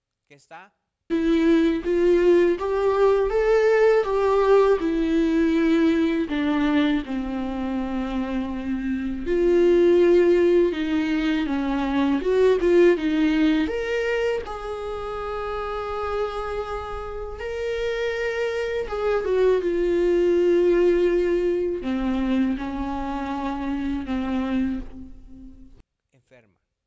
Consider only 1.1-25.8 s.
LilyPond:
\new Staff \with { instrumentName = "viola" } { \time 4/4 \tempo 4 = 81 e'4 f'4 g'4 a'4 | g'4 e'2 d'4 | c'2. f'4~ | f'4 dis'4 cis'4 fis'8 f'8 |
dis'4 ais'4 gis'2~ | gis'2 ais'2 | gis'8 fis'8 f'2. | c'4 cis'2 c'4 | }